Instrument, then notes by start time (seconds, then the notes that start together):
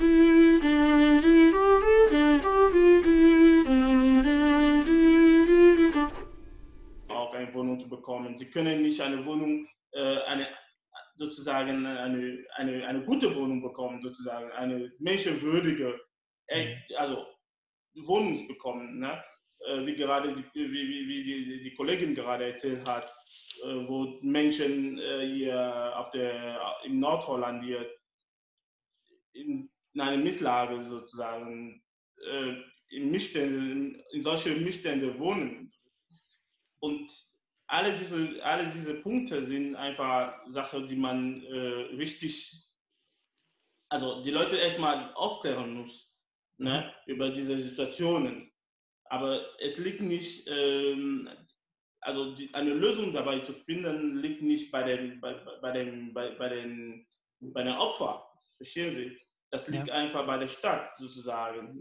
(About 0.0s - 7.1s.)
viola
0.00 E4
0.61 D4
1.22 E4
1.52 G4
1.82 A4
2.10 D4
2.43 G4
2.72 F4
3.04 E4
3.65 C4
4.23 D4
4.86 E4
5.47 F4
5.77 E4
5.94 D4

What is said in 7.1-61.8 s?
auch, eine Wohnung zu bekommen. Sie können nicht eine Wohnung, äh, eine, sozusagen eine, eine, eine gute Wohnung bekommen, sozusagen eine menschenwürdige, äh, also Wohnung bekommen, ne? Äh, wie gerade die, wie, wie, die, die Kollegin gerade erzählt hat, äh, wo Menschen hier auf der, im Nordholland hier in, in einer Misslage sozusagen in, Missstände, in solche Missstände wohnen. Und alle diese, alle diese Punkte sind einfach Sachen, die man äh, richtig, also die Leute erstmal aufklären muss ne, über diese Situationen. Aber es liegt nicht, ähm, also die, eine Lösung dabei zu finden, liegt nicht bei den, bei, bei den, bei, bei den, bei den Opfern. Verstehen Sie? Das liegt ja. einfach bei der Stadt sozusagen.